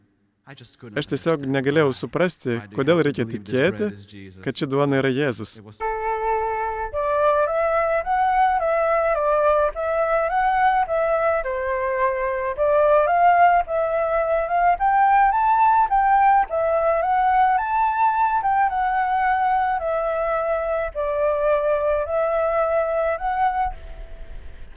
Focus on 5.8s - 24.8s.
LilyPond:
\new Staff \with { instrumentName = "flute" } { \time 4/4 \tempo 4 = 107 a'2 d''4 e''4 | fis''4 e''4 d''4 e''4 | fis''4 e''4 c''2 | d''4 f''4 e''4. f''8 |
g''4 a''4 g''4 e''4 | fis''4 a''4. g''8 fis''4~ | fis''4 e''2 d''4~ | d''4 e''2 fis''4 | }